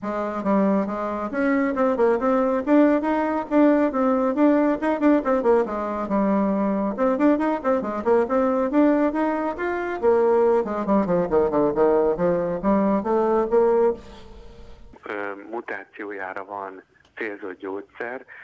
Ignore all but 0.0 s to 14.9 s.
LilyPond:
\new Staff \with { instrumentName = "bassoon" } { \time 4/4 \tempo 4 = 138 gis4 g4 gis4 cis'4 | c'8 ais8 c'4 d'4 dis'4 | d'4 c'4 d'4 dis'8 d'8 | c'8 ais8 gis4 g2 |
c'8 d'8 dis'8 c'8 gis8 ais8 c'4 | d'4 dis'4 f'4 ais4~ | ais8 gis8 g8 f8 dis8 d8 dis4 | f4 g4 a4 ais4 | }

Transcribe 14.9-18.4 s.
mutációjára van célzott gyógyszer,